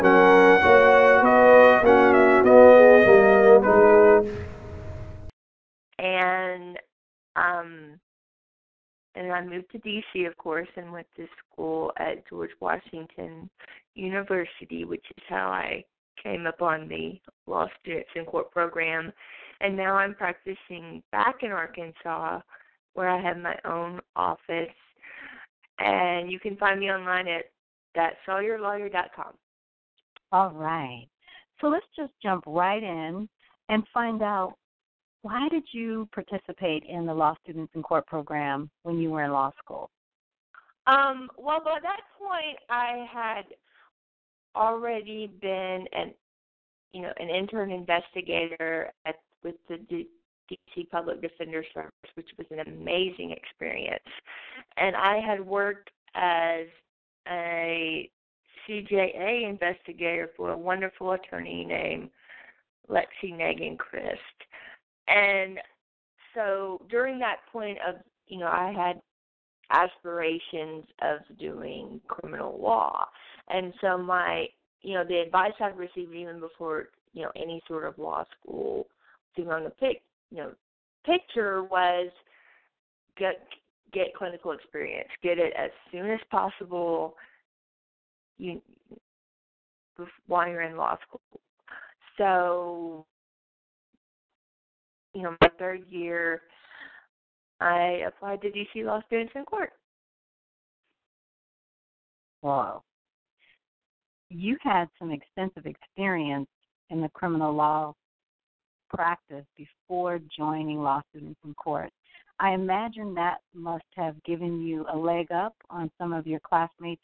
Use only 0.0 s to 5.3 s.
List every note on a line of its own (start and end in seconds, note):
0.00 0.61 F#3
0.00 0.61 C#4
0.00 0.61 A#4
0.00 1.24 F#5
0.61 1.21 A#3
0.61 1.82 F#4
0.61 1.19 C#5
1.19 1.81 B3
1.19 1.80 B4
1.19 1.85 D#5
1.81 2.41 A#3
1.81 2.44 C#4
1.81 2.75 F#4
1.81 2.13 F#5
2.13 2.43 E5
2.43 3.04 B3
2.43 3.03 B3
2.43 3.62 D#5
2.75 3.05 G#4
3.03 3.66 G3
3.03 3.64 A#3
3.03 3.64 A#4
3.62 4.24 D#4
3.62 4.24 G#4
3.62 4.22 B4
3.69 4.30 G#3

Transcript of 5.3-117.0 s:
and um, and I moved to DC, of course, and went to school at George Washington University, which is how I came upon the Law Students in Court program. And now I'm practicing back in Arkansas, where I have my own office. And you can find me online at thatsawyerlawyer.com. All right. So, let's just jump right in and find out why did you participate in the Law Students in Court program when you were in law school? Um, well, by that point, I had already been an, you know, an intern investigator at with the D- DC Public Defender Service, which was an amazing experience. And I had worked as a CJA investigator for a wonderful attorney named Lexi Negan Christ. And so during that point of, you know, I had aspirations of doing criminal law. And so my, you know, the advice I've received even before, you know, any sort of law school thing on the pic, you know, picture was get get clinical experience, get it as soon as possible. You while you're in law school. So, you know, my third year, I applied to DC Law Students in Court. Wow. You had some extensive experience in the criminal law practice before joining Law Students in Court. I imagine that must have given you a leg up on some of your classmates